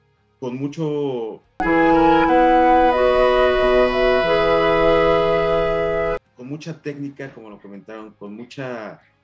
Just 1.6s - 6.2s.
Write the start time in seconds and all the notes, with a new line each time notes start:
1.60 E3 E4 G#4 G#5
1.93 A#4
2.26 B3 B4 F#5
2.91 F#4 D#5
3.58 B2
3.91 E5
4.22 E3 G#4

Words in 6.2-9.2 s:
con mucha técnica, como lo comentaron, con mucha